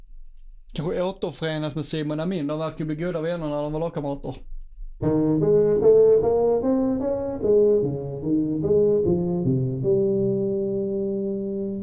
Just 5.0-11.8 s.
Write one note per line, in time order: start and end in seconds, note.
5.02 5.40 D#3
5.40 5.80 G#3
5.81 6.21 A3
6.22 6.62 A#3
6.62 6.99 C4
6.99 7.40 C#4
7.42 7.82 G#3
7.82 8.22 C#3
8.22 8.62 D#3
8.62 9.03 G#3
9.05 9.44 F3
9.44 9.82 C3
9.82 11.83 G3